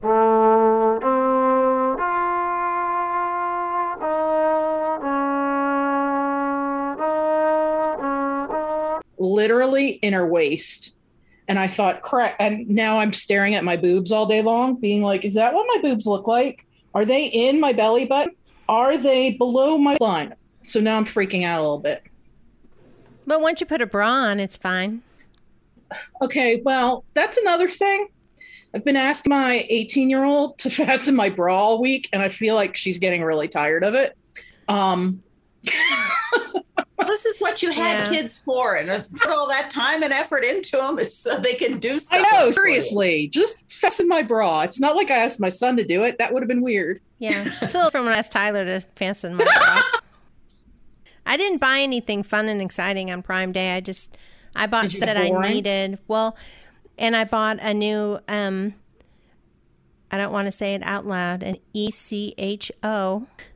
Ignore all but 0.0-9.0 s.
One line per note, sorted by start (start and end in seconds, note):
0.03 1.01 A3
1.01 1.97 C4
1.97 3.98 F4
4.00 5.00 D#4
5.00 6.98 C#4
6.98 7.98 D#4
7.99 8.49 C#4
8.51 9.01 D#4